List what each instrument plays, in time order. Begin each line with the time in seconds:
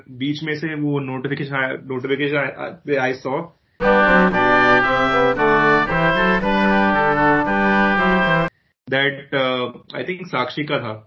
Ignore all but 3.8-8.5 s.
3.80 cello G3, trombone B3, oboe D4 G4
4.05 cello F#3, trombone C4
4.31 cello B2, trombone D4, oboe G4 D5
4.82 cello C3, trombone C4, oboe E5
5.12 trombone B3
5.34 cello D3, trombone A3, oboe F#4 D5
5.86 cello E3, trombone E4, oboe G4 C5
6.14 cello F#3, oboe A4
6.41 cello G3, trombone D4, oboe B4
6.69 oboe G4
6.93 cello D3, oboe A4
7.16 oboe F#4
7.45 cello G3, oboe G4 B4
7.96 cello F#3, trombone E4, oboe C5
8.25 cello E3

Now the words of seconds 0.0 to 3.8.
बीच में से वो notification notification I saw